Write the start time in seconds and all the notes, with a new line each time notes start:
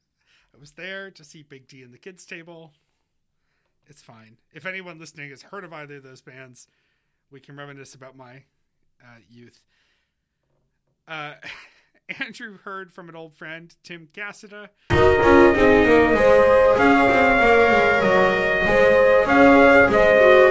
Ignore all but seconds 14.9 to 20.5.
14.90 D#4 F#4 A#4 D#5
15.22 C#4 F4
15.54 C4 D#4 G#4
15.85 A#3 A#4
16.13 G#3 G#4 C5
16.77 C#4 C#5 F5
17.09 C4
17.39 A#3 A#4
17.71 G#3
18.01 F#3 D#5
18.66 G#3 G#4 C5
19.25 C#4 C#5 F5
19.88 G#3 C5 D#5
20.20 F#4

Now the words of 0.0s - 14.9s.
I was there to see Big D and the kids table. It's fine. If anyone listening has heard of either of those bands, we can reminisce about my uh, youth. Uh, Andrew heard from an old friend, Tim Cassida,